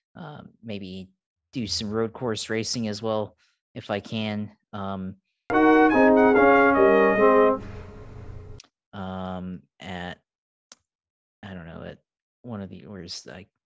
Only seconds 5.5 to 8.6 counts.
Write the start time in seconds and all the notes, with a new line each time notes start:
5.50 D#4 F#4 A#4 F#5
5.89 C4 D#4 G#4 G#5
6.15 F#5
6.34 C#4 F5
6.73 G3 A#4 D#5
7.15 G#3 C4 G#4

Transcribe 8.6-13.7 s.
um, at I don't know at one of the where's like